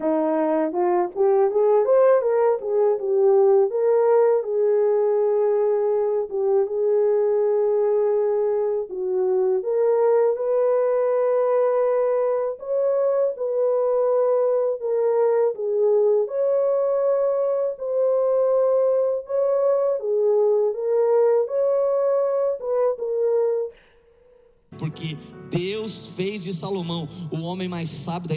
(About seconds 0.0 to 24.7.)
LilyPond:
\new Staff \with { instrumentName = "horn" } { \time 4/4 \tempo 4 = 81 dis'4 f'8 g'8 gis'8 c''8 ais'8 gis'8 | g'4 ais'4 gis'2~ | gis'8 g'8 gis'2. | fis'4 ais'4 b'2~ |
b'4 cis''4 b'2 | ais'4 gis'4 cis''2 | c''2 cis''4 gis'4 | ais'4 cis''4. b'8 ais'4 | }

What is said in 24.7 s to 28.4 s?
porque Deus fez de Salomão o homem mais sábio da